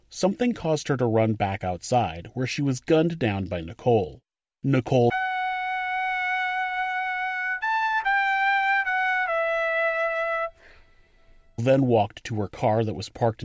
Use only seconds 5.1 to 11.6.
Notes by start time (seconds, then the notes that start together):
5.10 F#5
7.61 A5
8.04 G5
8.85 F#5
9.27 E5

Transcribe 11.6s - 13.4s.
then walked to her car that was parked